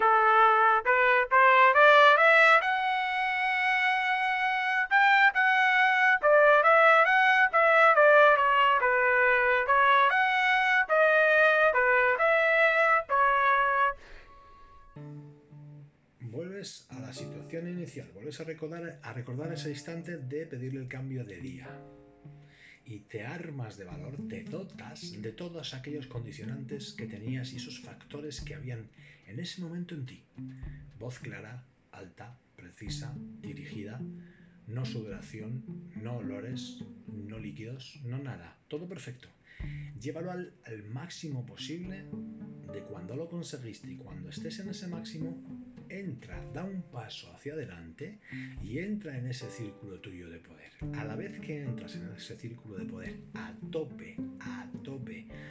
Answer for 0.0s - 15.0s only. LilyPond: \new Staff \with { instrumentName = "trumpet" } { \time 4/4 \tempo 4 = 138 a'2 b'4 c''4 | d''4 e''4 fis''2~ | fis''2.~ fis''16 g''8.~ | g''16 fis''2 d''4 e''8.~ |
e''16 fis''4 e''4 d''4 cis''8.~ | cis''16 b'2 cis''4 fis''8.~ | fis''4 dis''2 b'4 | e''2 cis''2 | }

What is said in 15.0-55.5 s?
vuelves a la situación inicial, vuelves a recordar, a recordar ese instante de pedirle el cambio de día. Y te armas de valor, te dotas de todos aquellos condicionantes que tenías y esos factores que habían en ese momento en ti. Voz clara, alta, precisa, dirigida, no sudoración, no olores, no líquidos, no nada, todo perfecto. Llévalo al, máximo posible de cuando lo conseguiste y cuando estés en ese máximo, entra, da un paso hacia adelante y entra en ese círculo tuyo de poder. A la vez que entras en ese círculo de poder a tope, a tope,